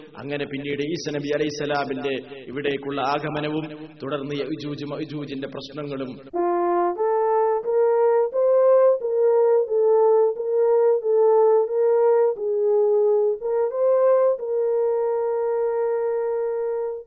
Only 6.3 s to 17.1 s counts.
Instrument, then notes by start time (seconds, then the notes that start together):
horn
6.33 F4
6.96 A4
7.64 A#4
8.32 C5
9.00 A#4
9.67 A4
10.35 A#4
11.01 A4
11.67 A#4
12.36 G#4
13.40 A#4
13.70 C5
14.38 A#4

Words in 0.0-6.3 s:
അങ്ങനെ പിന്നീട് ഈസ നബി അലൈഹിസ്സലാമിന്റെ ഇവിടേക്കുള്ള ആഗമനവും തുടർന്ന് യജൂജ് മഅജൂജിന്റെ പ്രശ്നങ്ങളും